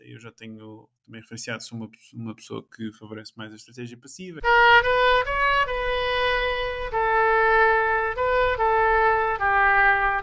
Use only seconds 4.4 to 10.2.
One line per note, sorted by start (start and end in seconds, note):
4.43 4.83 A#4
4.83 5.24 B4
5.25 5.66 C#5
5.66 6.91 B4
6.92 8.16 A4
8.16 8.57 B4
8.57 9.39 A4
9.39 10.22 G4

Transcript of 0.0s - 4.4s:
Eu já tenho também referenciado, sou uma, uma pessoa que favorece mais a estratégia passiva,